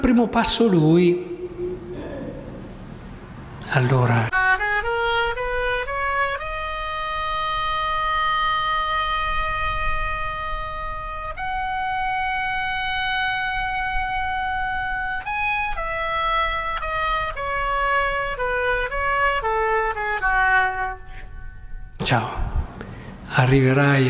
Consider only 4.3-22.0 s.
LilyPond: \new Staff \with { instrumentName = "oboe" } { \time 4/4 \tempo 4 = 115 fis'8 gis'8 ais'4 b'4 cis''4 | dis''1~ | dis''1~ | dis''4. fis''2~ fis''8~ |
fis''1~ | fis''4 gis''4 e''2 | dis''4 cis''2 b'4 | cis''4 a'4 gis'8 fis'4. | }